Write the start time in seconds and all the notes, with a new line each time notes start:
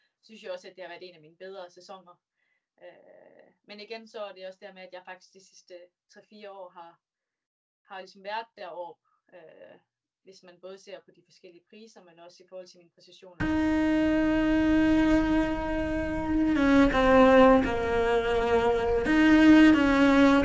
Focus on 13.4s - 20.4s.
13.40 D#4
16.55 C#4
16.92 C4
17.64 A#3
19.05 D#4
19.73 C#4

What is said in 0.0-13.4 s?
synes jeg også, at det har været en af mine bedre sæsoner. Øh, men igen, så er det også der med, at jeg faktisk de sidste 3-4 år har, har ligesom været deroppe. Øh, hvis man både ser på de forskellige priser, men også i forhold til min præcision.